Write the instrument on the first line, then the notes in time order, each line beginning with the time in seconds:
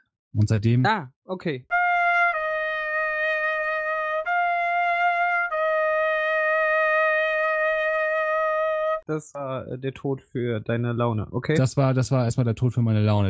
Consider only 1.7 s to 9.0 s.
trumpet
1.70 F5
2.33 D#5
4.25 F5
5.50 D#5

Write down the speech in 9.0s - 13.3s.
Das war äh, der Tod für deine Laune. Okay. das war, das war erstmal der Tod für meine Laune.